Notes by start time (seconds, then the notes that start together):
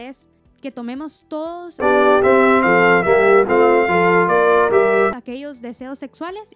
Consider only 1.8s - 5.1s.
1.80 B3 D4 G4 D5
2.22 C4 E5
2.62 F3 A4 F5
3.02 G3 A#3 G4 E5
3.44 A3 C4 F4 F5
3.87 F3 F4 A4
4.27 A#3 A#4 D5
4.69 G3 G4 E5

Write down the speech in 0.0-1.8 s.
es que tomemos todos